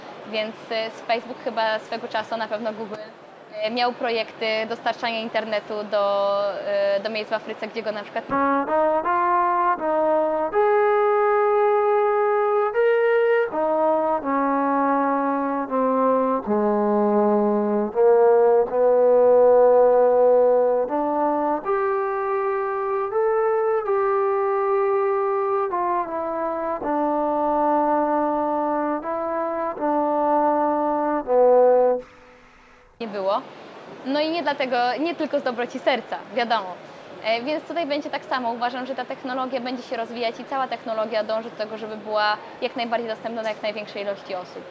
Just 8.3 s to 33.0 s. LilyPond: \new Staff \with { instrumentName = "trombone" } { \time 4/4 \tempo 4 = 81 cis'8 dis'8 f'4 dis'4 gis'4~ | gis'2 ais'4 dis'4 | cis'2 c'4 gis4~ | gis4 ais4 b2~ |
b4 d'4 g'2 | a'4 g'2~ g'8 f'8 | e'4 d'2. | e'4 d'2 b4 | }